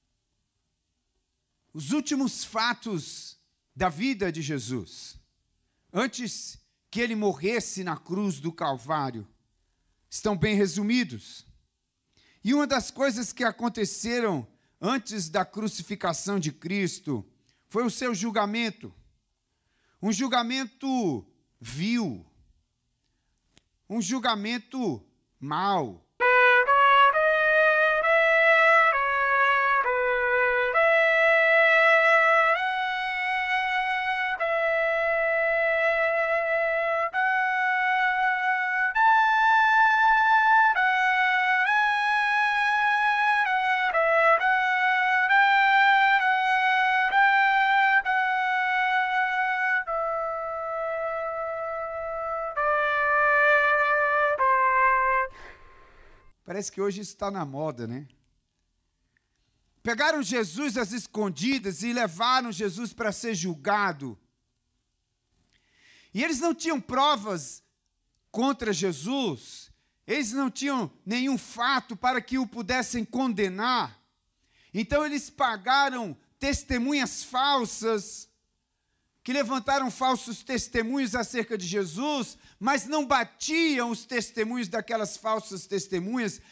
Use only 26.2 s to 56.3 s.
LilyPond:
\new Staff \with { instrumentName = "trumpet" } { \time 4/4 \tempo 4 = 66 b'8 cis''8 dis''4 e''4 cis''4 | b'4 e''2 fis''4~ | fis''4 e''2. | fis''2 a''2 |
fis''4 gis''2 fis''8 e''8 | fis''4 g''4 fis''4 g''4 | fis''2 e''2~ | e''4 d''2 c''4 | }